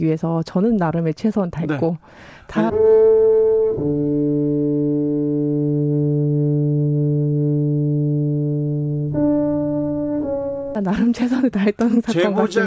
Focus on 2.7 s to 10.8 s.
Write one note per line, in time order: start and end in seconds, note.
2.70 3.75 A3
3.77 9.12 D3
9.13 10.20 D4
10.22 10.75 C#4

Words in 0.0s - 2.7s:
위해서 저는 나름의 최선을 다했고, 네. 다